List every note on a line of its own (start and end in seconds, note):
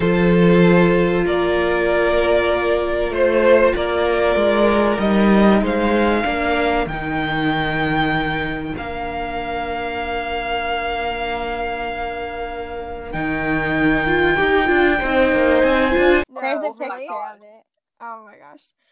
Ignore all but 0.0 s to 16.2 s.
0.00 1.25 F3
0.00 4.99 F4
0.00 1.24 A4
0.00 1.24 C5
1.25 3.10 A#3
1.25 3.13 A#4
1.25 3.12 D5
3.10 3.73 A3
3.10 3.75 C5
3.75 4.35 A#3
3.75 5.62 A#4
3.75 4.99 D5
4.35 4.98 G#3
4.99 5.61 G3
4.99 6.24 D#4
4.99 5.61 D#5
5.61 6.24 G#3
5.61 6.21 C5
5.61 6.87 F5
6.21 6.86 A#3
6.21 6.86 D4
6.21 14.96 A#4
6.86 8.74 D#3
6.86 8.76 D#4
6.86 8.75 G5
8.76 13.13 A#3
8.76 13.13 D4
8.76 13.11 F5
13.11 14.38 D#3
13.11 14.06 D#4
13.11 15.61 G5
14.06 14.36 F4
14.36 14.69 D#4
14.36 14.65 G4
14.65 15.00 D4
14.65 14.96 F4
14.98 15.32 C4
14.98 15.90 D#4
14.98 16.23 C5
15.32 15.63 A#3
15.61 15.94 C4
15.61 16.23 G#5
15.90 16.22 F4
15.97 16.24 D4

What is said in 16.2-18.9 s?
No, There's a picture of it. Oh my gosh.